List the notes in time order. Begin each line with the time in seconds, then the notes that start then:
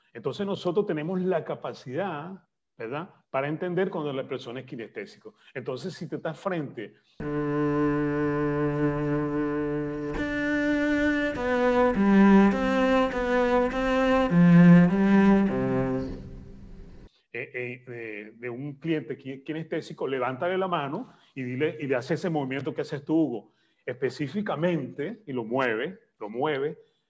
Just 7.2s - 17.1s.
7.20 D3
10.17 D4
11.36 B3
11.95 G3
12.52 C4
13.12 B3
13.71 C4
14.30 F3
14.88 G3
15.48 C3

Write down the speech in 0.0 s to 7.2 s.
Entonces nosotros tenemos la capacidad, ¿verdad? Para entender cuando la persona es kinestésico. Entonces, si te estás frente